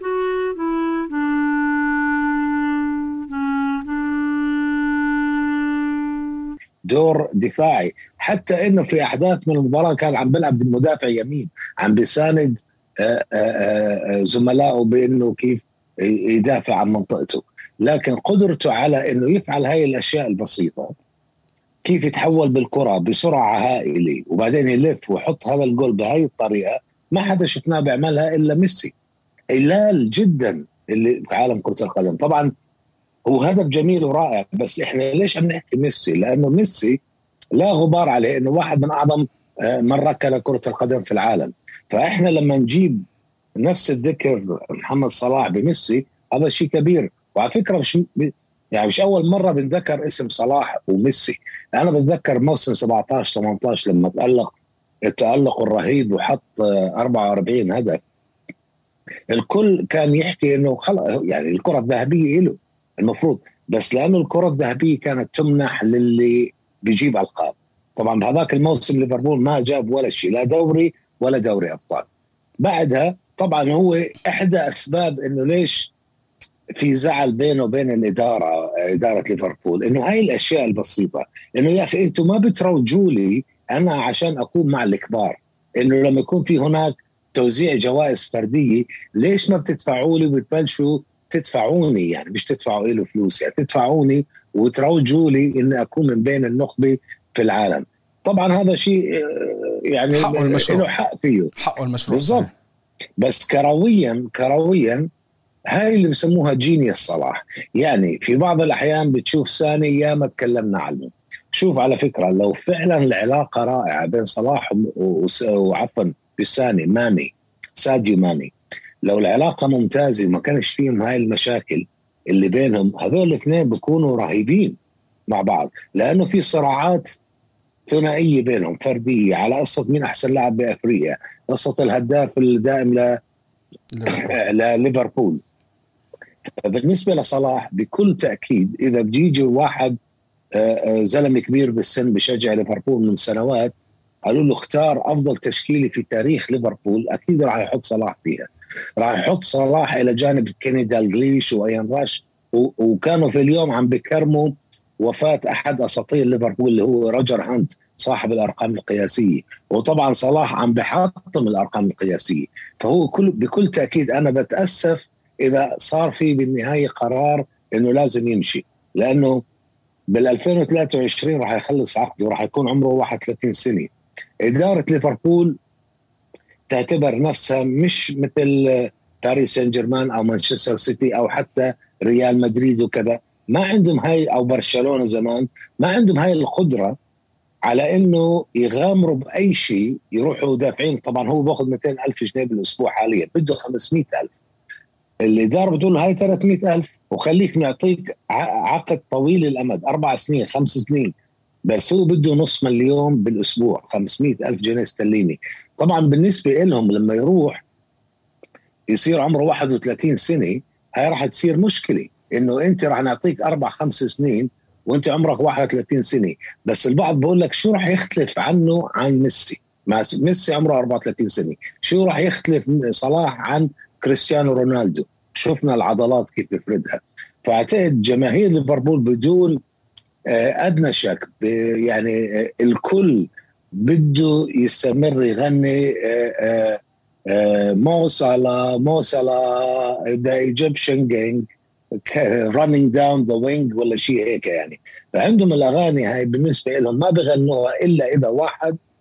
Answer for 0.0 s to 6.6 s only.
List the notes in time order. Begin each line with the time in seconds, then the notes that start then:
0.00 F#4
0.55 E4
1.08 D4
3.28 C#4
3.84 D4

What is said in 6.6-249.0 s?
بدور دفاعي. حتى إنه في أحداث من المباراة كان عم بيلعب مدافع يمين. عم بيساند آه، آه، آه، زملائه بإنه كيف يدافع عن منطقته. لكن قدرته على إنه يفعل هاي الأشياء البسيطة كيف يتحول بالكرة بسرعة هائلة وبعدين يلف ويحط هذا الجول بهاي الطريقة ما حدا شفناه بيعملها إلا ميسي. قلال جدا اللي في عالم كرة القدم. طبعا هو هدف جميل ورائع بس إحنا ليش عم نحكي ميسي؟ لأنه ميسي لا غبار عليه إنه واحد من أعظم آه، من ركل كرة القدم في العالم. فإحنا لما نجيب نفس الذكر محمد صلاح بميسي هذا شيء كبير. وعلى فكرة مش يعني مش أول مرة بنذكر اسم صلاح وميسي. أنا بتذكر موسم 17 18 لما تالق التألق الرهيب وحط 44 هدف. الكل كان يحكي إنه خلص يعني الكرة الذهبية له المفروض. بس لأنه الكرة الذهبية كانت تمنح للي بيجيب ألقاب. طبعا بهذاك الموسم ليفربول ما جاب ولا شيء لا دوري ولا دوري أبطال. بعدها طبعا هو إحدى أسباب إنه ليش في زعل بينه وبين الإدارة إدارة ليفربول إنه هاي الأشياء البسيطة إنه يا أخي أنتم ما بتروجوا لي أنا عشان أكون مع الكبار إنه لما يكون في هناك توزيع جوائز فردية ليش ما بتدفعوا لي وبتبلشوا تدفعوني؟ يعني مش تدفعوا له فلوس يعني تدفعوني وتروجوا لي إني أكون من بين النخبة في العالم. طبعا هذا شيء آه، يعني حقه المشروع. له حق فيه. حقه المشروع بالضبط. بس كرويا كرويا هاي اللي بسموها جينيس صلاح. يعني في بعض الأحيان بتشوف ساني يا ما تكلمنا عنه. شوف على فكرة لو فعلا العلاقة رائعة بين صلاح وعفوا بساني ماني ساديو ماني. لو العلاقة ممتازة وما كانش فيهم هاي المشاكل اللي بينهم هذول الاثنين بيكونوا رهيبين مع بعض. لأنه في صراعات ثنائية بينهم فردية على قصه مين أحسن لاعب بأفريقيا. قصه الهداف الدائم ل لليفربول. بالنسبة لصلاح بكل تأكيد إذا بده يجي واحد آه، آه، زلمة كبير بالسن بشجع ليفربول من سنوات قالوا له اختار أفضل تشكيلة في تاريخ ليفربول أكيد راح يحط صلاح فيها. راح يحط صلاح إلى جانب كيني دالجليش وأيان راش وكانوا في اليوم عم بكرموا وفاة أحد أساطير ليفربول اللي هو روجر هانت صاحب الأرقام القياسية. وطبعا صلاح عم بحطم الأرقام القياسية. فهو كل بكل تأكيد أنا بتأسف إذا صار في بالنهاية قرار إنه لازم يمشي لأنه بال 2023 راح يخلص عقده وراح يكون عمره 31 سنة. إدارة ليفربول تعتبر نفسها مش مثل باريس سان جيرمان أو مانشستر سيتي أو حتى ريال مدريد وكذا. ما عندهم هاي أو برشلونة زمان ما عندهم هاي القدرة على إنه يغامروا بأي شيء يروحوا دافعين. طبعا هو بأخذ 200 ألف جنيه بالأسبوع حاليا بده 500 ألف. الاداره بتقول هاي 300 ألف وخليك معطيك عقد طويل الامد أربع سنين خمس سنين بس هو بده نص مليون بالأسبوع 500 ألف جنيه استرليني. طبعا بالنسبة لهم لما يروح يصير عمره 31 سنة هاي راح تصير مشكلة إنه أنت راح نعطيك أربع خمس سنين وأنت عمرك 31 سنة. بس البعض بقول لك شو راح يختلف عنه عن ميسي؟ ميسي عمره 34 سنة. شو راح يختلف صلاح عن كريستيانو رونالدو. شفنا العضلات كيف بفردها فأعتقد جماهير ليفربول بدون آه، أدنى شك يعني آه، الكل بده يستمر يغني آه، مو صلاح مو صلاح the Egyptian king running down the wing ولا شيء هيك يعني. فعندهم الأغاني هاي بالنسبة لهم ما بغنوها إلا إذا واحد